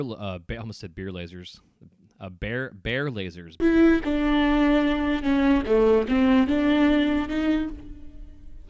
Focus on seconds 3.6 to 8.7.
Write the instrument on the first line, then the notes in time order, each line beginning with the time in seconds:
viola
3.60 E4
4.04 D4
5.22 C#4
5.65 A3
6.08 C4
6.47 D4
7.28 D#4